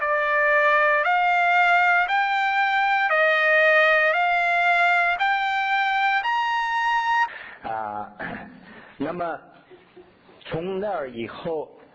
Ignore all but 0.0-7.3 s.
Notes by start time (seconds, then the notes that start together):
0.00 D5
1.03 F5
2.08 G5
3.09 D#5
4.13 F5
5.19 G5
6.23 A#5